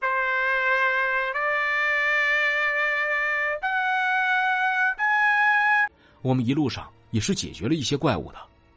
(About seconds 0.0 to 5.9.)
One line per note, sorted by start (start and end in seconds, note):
0.02 1.33 C5
1.33 3.59 D5
3.62 4.97 F#5
4.97 5.87 G#5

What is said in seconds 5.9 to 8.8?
我们一路上也是解决了一些怪物的。”